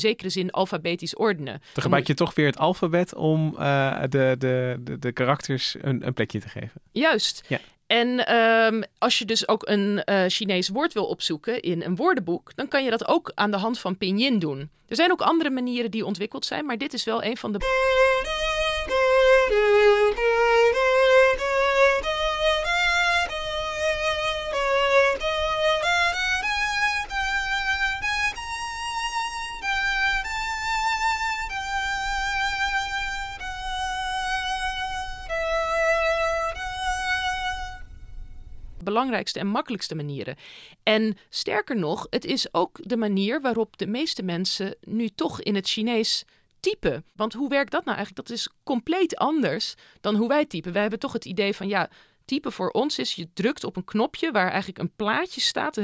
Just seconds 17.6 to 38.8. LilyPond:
\new Staff \with { instrumentName = "violin" } { \time 4/4 \tempo 4 = 95 c''4 dis''4 c''4 gis'4 | ais'4 c''4 cis''4 dis''4 | f''4 dis''2 cis''4 | dis''4 f''8 fis''8 gis''4 g''4~ |
g''8 gis''8 ais''2 g''4 | a''2 g''2~ | g''4 fis''2. | e''2 fis''2 | }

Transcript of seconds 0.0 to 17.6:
zekere zin alfabetisch ordenen. Dan gebruik je toch weer het alfabet om uh, de, de, de, de karakters een, een plekje te geven. Juist. Ja. En um, als je dus ook een uh, Chinees woord wil opzoeken in een woordenboek, dan kan je dat ook aan de hand van pinyin doen. Er zijn ook andere manieren die ontwikkeld zijn, maar dit is wel een van de